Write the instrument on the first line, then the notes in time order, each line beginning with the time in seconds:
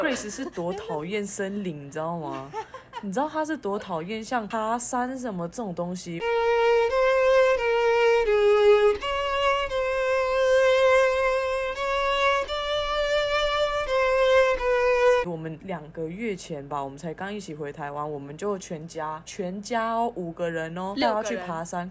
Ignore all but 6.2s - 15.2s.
violin
6.20 A#4
6.89 C5
7.57 A#4
8.25 G#4
9.01 C#5
9.69 C5
11.75 C#5
12.47 D5
13.86 C5
14.58 B4